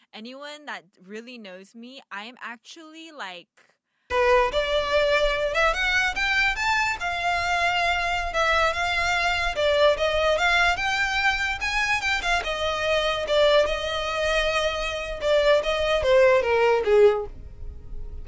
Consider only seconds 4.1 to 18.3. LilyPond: \new Staff \with { instrumentName = "violin" } { \time 4/4 \tempo 4 = 146 b'4 d''2~ d''8 e''8 | fis''4 g''4 a''4 f''4~ | f''2~ f''16 e''4 f''8.~ | f''4~ f''16 d''4 dis''4 f''8.~ |
f''16 g''2 gis''4 g''8 f''16~ | f''16 dis''2 d''4 dis''8.~ | dis''2. d''4 | dis''4 c''4 ais'4 gis'4 | }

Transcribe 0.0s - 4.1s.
anyone that really knows me, I am actually like